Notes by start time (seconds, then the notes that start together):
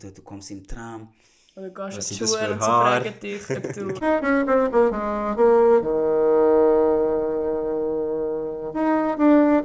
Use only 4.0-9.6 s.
4.01 D#4
4.21 C#4
4.46 C4
4.72 A#3
4.90 G#3
5.36 A#3
5.81 D#3
8.73 D#4
9.17 D4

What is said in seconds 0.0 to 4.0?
Du, du kommst im Tram. Oder gehst was in die Schule und sie fragen dich, ob du genau.